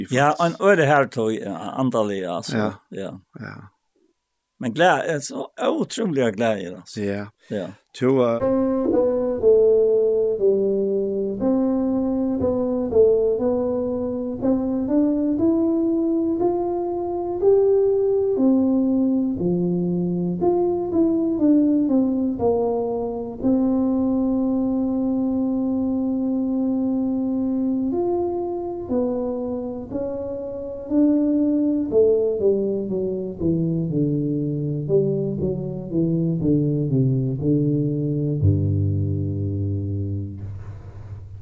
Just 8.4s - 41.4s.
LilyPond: \new Staff \with { instrumentName = "tuba" } { \time 4/4 \tempo 4 = 60 c'8 b8 a4 g4 c'4 | b8 a8 b4 c'8 d'8 e'4 | f'4 g'4 c'4 f4 | f'8 e'8 d'8 c'8 ais4 c'4~ |
c'2.~ c'8 f'8~ | f'8 b4 cis'4 d'4 a8 | g8 fis8 e8 d4 g8 fis8 e8 | d8 c8 d4 g,2 | }